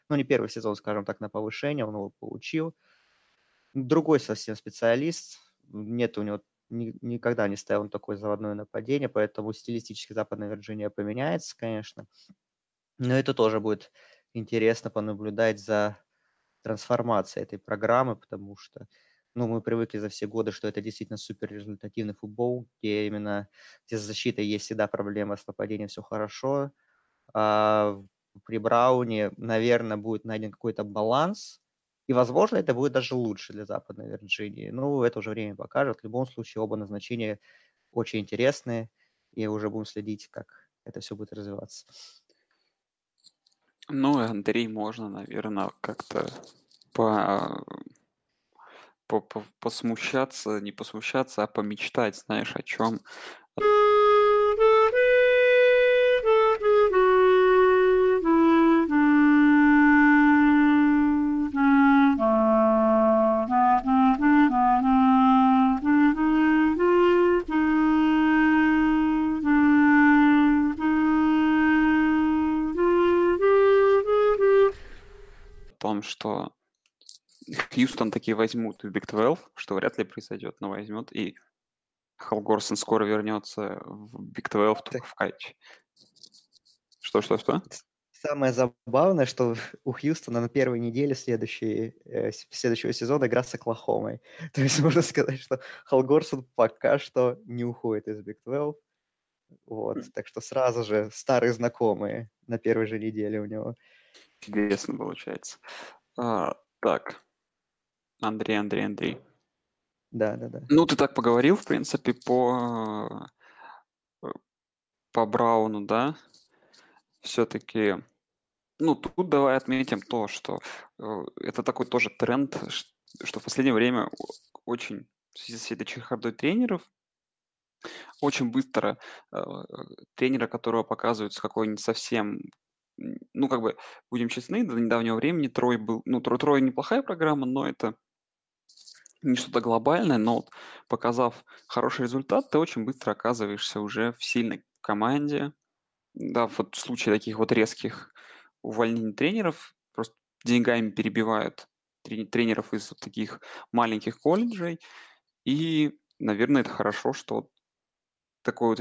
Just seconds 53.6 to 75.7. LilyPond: \new Staff \with { instrumentName = "clarinet" } { \time 4/4 \tempo 4 = 91 gis'4. a'8 b'2 | a'8 gis'8 fis'2 e'4 | d'1 | cis'4 a2 b8 c'8 |
d'8 b8 c'4. d'8 dis'4 | f'4 dis'2. | d'2 dis'2~ | dis'4 f'4 g'4 gis'8 g'8 | }